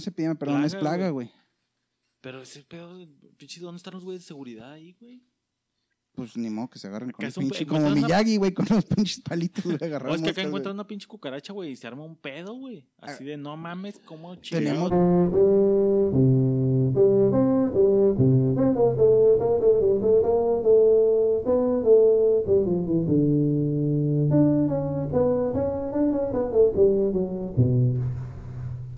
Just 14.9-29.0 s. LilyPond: \new Staff \with { instrumentName = "tuba" } { \time 4/4 \tempo 4 = 147 f4 g2 c4~ | c4 g4 c'4 g4 | c4 c'8 ais8 a4 ais8 a8 | g8 a8 ais4 a2 |
b4 a4. g8 f8 e8 | d2. d'4 | cis'4 b4 cis'4 d'8 cis'8 | b8 a8 g4 fis4 b,4 | }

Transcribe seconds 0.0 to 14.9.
es epidemia, perdón, es Plaga, plaga, güey. Pero ese pedo, pinche, ¿dónde están los güeyes de seguridad ahí, güey? Pues ni modo que se agarren con el ¿Acaso un pinche, pe- como una- Miyagi, güey, con los pinches palitos, güey, No, agarraron es que acá encuentran una pinche cucaracha, güey, y se arma un pedo, güey. Así Ah. de, no mames, ¿cómo Tenemos chingados?